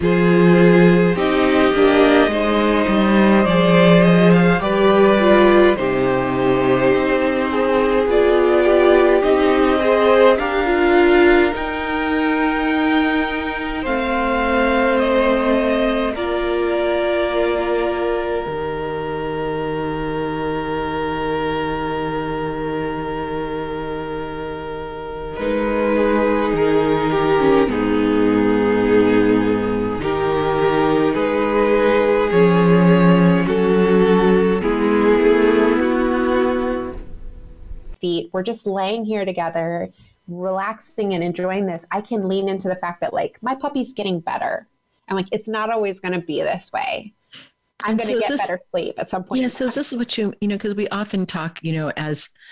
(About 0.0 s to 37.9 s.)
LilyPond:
<<
  \new Staff \with { instrumentName = "violin" } { \time 4/4 \tempo 4 = 52 c''4 dis''2 d''8 dis''16 f''16 | d''4 c''2 d''4 | dis''4 f''4 g''2 | f''4 dis''4 d''2 |
dis''1~ | dis''2 b'4 ais'4 | gis'2 ais'4 b'4 | cis''4 a'4 gis'4 fis'4 | }
  \new Staff \with { instrumentName = "violin" } { \time 4/4 gis'4 g'4 c''2 | b'4 g'4. gis'4 g'8~ | g'8 c''8 ais'2. | c''2 ais'2~ |
ais'1~ | ais'2~ ais'8 gis'4 g'8 | dis'2 g'4 gis'4~ | gis'4 fis'4 e'2 | }
  \new Staff \with { instrumentName = "viola" } { \time 4/4 f'4 dis'8 d'8 dis'4 gis'4 | g'8 f'8 dis'2 f'4 | dis'8 gis'8 g'16 f'8. dis'2 | c'2 f'2 |
g'1~ | g'2 dis'4.~ dis'16 cis'16 | b2 dis'2 | cis'2 b2 | }
  \new Staff \with { instrumentName = "cello" } { \time 4/4 f4 c'8 ais8 gis8 g8 f4 | g4 c4 c'4 b4 | c'4 d'4 dis'2 | a2 ais2 |
dis1~ | dis2 gis4 dis4 | gis,2 dis4 gis4 | f4 fis4 gis8 a8 b4 | }
>>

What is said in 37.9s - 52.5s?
feet, we're just laying here together, relaxing and enjoying this. I can lean into the fact that, like, my puppy's getting better. And, like, it's not always going to be this way. I'm going to so get this, better sleep at some point. Yeah. So this is what you, you know, because we often talk, you know, as,